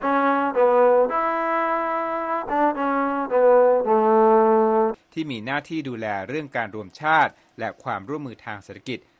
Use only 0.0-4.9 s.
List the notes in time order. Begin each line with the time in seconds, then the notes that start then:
0.02 C#4
0.54 B3
1.09 E4
2.49 D4
2.75 C#4
3.29 B3
3.84 A3